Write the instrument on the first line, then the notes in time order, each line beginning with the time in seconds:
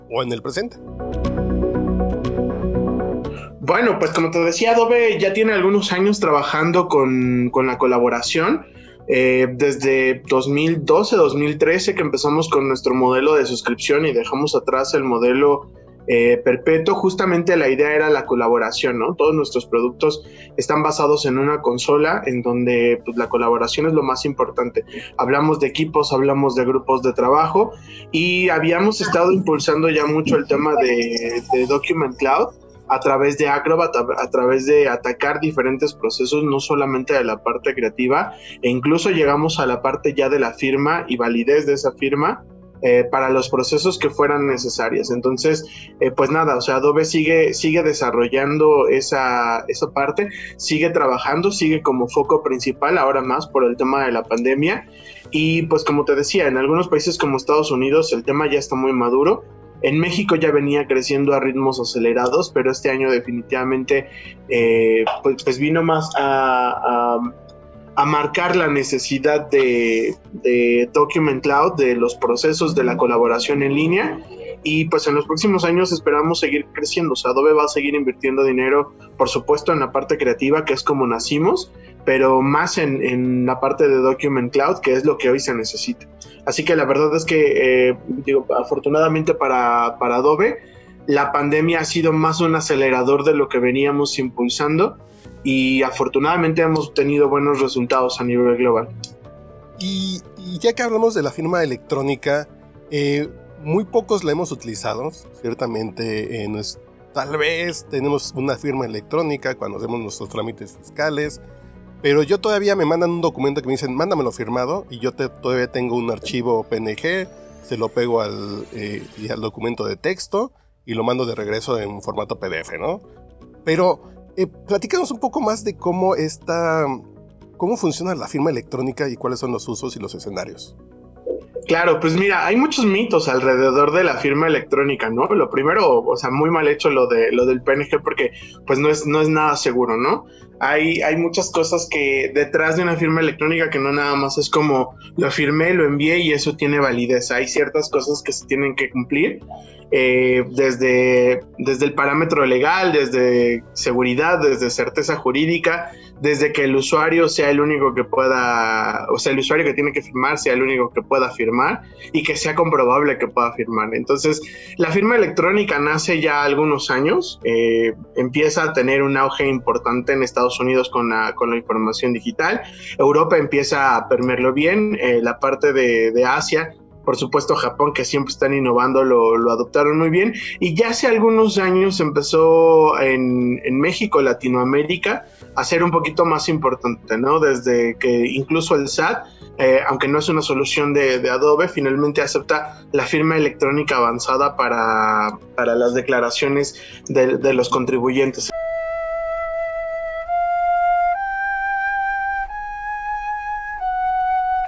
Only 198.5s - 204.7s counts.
flute
198.50 E5
200.26 F5
201.14 G5
202.47 G#5
203.78 F#5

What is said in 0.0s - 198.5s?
o en el presente? Bueno, pues como te decía, Adobe ya tiene algunos años trabajando con, la colaboración. Eh, desde 2012, 2013 que empezamos con nuestro modelo de suscripción y dejamos atrás el modelo eh, perpetuo, justamente la idea era la colaboración, ¿no? Todos nuestros productos están basados en una consola en donde pues, la colaboración es lo más importante. Hablamos de equipos, hablamos de grupos de trabajo y habíamos estado impulsando ya mucho el tema de, Document Cloud a través de Acrobat, a, través de atacar diferentes procesos, no solamente de la parte creativa, e incluso llegamos a la parte ya de la firma y validez de esa firma eh, para los procesos que fueran necesarios. Entonces, eh, pues nada, o sea, Adobe sigue, sigue desarrollando esa, esa parte, sigue trabajando, sigue como foco principal, ahora más por el tema de la pandemia. Y pues como te decía, en algunos países como Estados Unidos el tema ya está muy maduro. En México ya venía creciendo a ritmos acelerados, pero este año definitivamente eh, pues, pues, vino más a a marcar la necesidad de, Document Cloud, de los procesos de la colaboración en línea. Y pues en los próximos años esperamos seguir creciendo. O sea, Adobe va a seguir invirtiendo dinero, por supuesto, en la parte creativa, que es como nacimos, pero más en, la parte de Document Cloud, que es lo que hoy se necesita. Así que la verdad es que, eh, digo, afortunadamente para, para Adobe, la pandemia ha sido más un acelerador de lo que veníamos impulsando y afortunadamente hemos tenido buenos resultados a nivel global. Y, ya que hablamos de la firma electrónica, eh, muy pocos la hemos utilizado, ciertamente eh, tal vez tenemos una firma electrónica cuando hacemos nuestros trámites fiscales, pero yo todavía me mandan un documento que me dicen, mándamelo firmado, y yo todavía tengo un archivo PNG, se lo pego al, eh, al documento de texto y lo mando de regreso en formato PDF, ¿no? Pero eh, platícanos un poco más de cómo está, cómo funciona la firma electrónica y cuáles son los usos y los escenarios. Claro, pues mira, hay muchos mitos alrededor de la firma electrónica, ¿no? Lo primero, o sea, muy mal hecho lo de lo del PNG porque pues no es no es nada seguro, ¿no? Hay hay muchas cosas que detrás de una firma electrónica que no nada más es como lo firmé, lo envié y eso tiene validez. Hay ciertas cosas que se tienen que cumplir eh, desde desde el parámetro legal, desde seguridad, desde certeza jurídica desde que el usuario sea el único que pueda, o sea, el usuario que tiene que firmar sea el único que pueda firmar y que sea comprobable que pueda firmar. Entonces, la firma electrónica nace ya algunos años, eh, empieza a tener un auge importante en Estados Unidos con la, con la información digital, Europa empieza a permearlo bien, eh, la parte de, de Asia por supuesto Japón, que siempre están innovando, lo, lo, adoptaron muy bien. Y ya hace algunos años empezó en, en, México, Latinoamérica, a ser un poquito más importante, ¿no? Desde que incluso el SAT, eh, aunque no es una solución de, de, Adobe, finalmente acepta la firma electrónica avanzada para, para las declaraciones de, de, los contribuyentes.